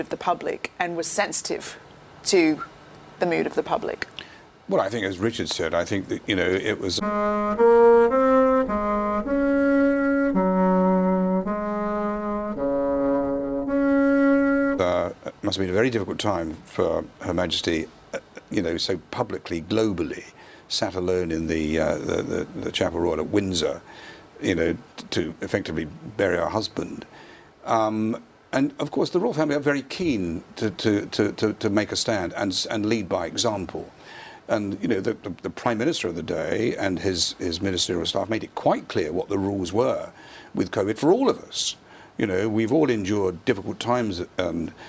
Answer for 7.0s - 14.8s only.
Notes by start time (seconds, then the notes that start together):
7.01 G#3
7.57 A#3
8.09 C4
8.67 G#3
9.24 C#4
10.33 F#3
11.44 G#3
12.55 C#3
13.66 C#4